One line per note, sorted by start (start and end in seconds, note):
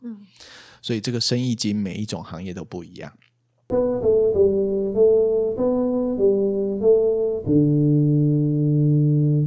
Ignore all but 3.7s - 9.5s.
3.70 4.01 B3
4.02 4.33 A3
4.34 4.94 G3
4.94 5.56 A3
5.57 6.18 B3
6.18 6.80 G3
6.81 7.43 A3
7.45 9.46 D3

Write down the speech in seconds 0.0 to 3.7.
嗯，所以这个生意经每一种行业都不一样。